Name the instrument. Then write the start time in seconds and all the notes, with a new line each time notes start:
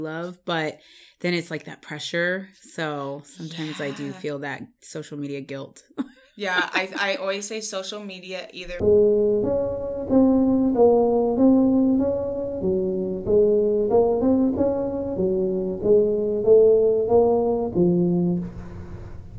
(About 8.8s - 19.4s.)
tuba
8.80 G#3
9.43 C#4
10.09 C4
10.75 A#3
11.37 C4
11.98 C#4
12.61 F#3
13.26 G#3
13.90 A#3
14.21 C4
14.56 C#4
15.16 F#3
15.83 G#3
16.44 A3
17.08 A#3
17.75 F3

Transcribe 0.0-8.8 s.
love. But then it's like that pressure. So sometimes yeah. I do feel that social media guilt. yeah, I, I always say social media either